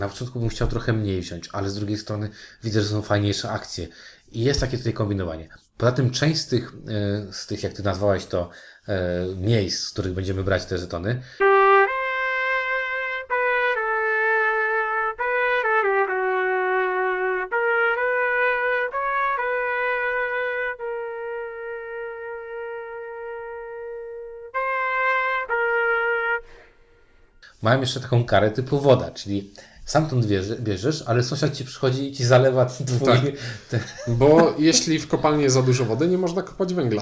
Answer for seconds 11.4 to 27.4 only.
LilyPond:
\new Staff \with { instrumentName = "trumpet" } { \time 4/4 \tempo 4 = 128 g'4 c''2. | b'4 a'2. | b'4 a'8 g'8 fis'2~ | fis'4 ais'4 b'2 |
cis''4 b'2. | ais'1~ | ais'1 | c''2 ais'2 | }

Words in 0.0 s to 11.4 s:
Na początku bym chciał trochę mniej wziąć, ale z drugiej strony widzę, że są fajniejsze akcje. I jest takie tutaj kombinowanie. Poza tym część z tych, e, z tych jak ty nazwałeś to, miejsc, z których będziemy brać te żetony,